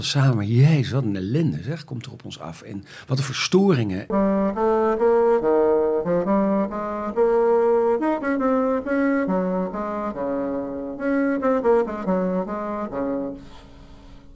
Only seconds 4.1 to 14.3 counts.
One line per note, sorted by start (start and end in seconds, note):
4.10 4.53 G3
4.54 4.97 A3
4.98 5.40 A#3
5.40 6.04 D#3
6.04 6.24 F3
6.24 6.67 G3
6.69 7.12 G#3
7.15 7.99 A#3
7.99 8.20 D#4
8.21 8.38 C#4
8.38 8.81 C4
8.84 9.27 C#4
9.27 9.69 F#3
9.72 10.13 G#3
10.13 10.97 C#3
10.97 11.40 C#4
11.40 11.62 C4
11.62 11.84 A#3
11.86 12.05 G#3
12.05 12.45 F#3
12.45 12.88 G#3
12.90 13.33 C#3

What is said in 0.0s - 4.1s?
samen. Jezus, wat een ellende, zeg, komt er op ons af. En wat een verstoringen.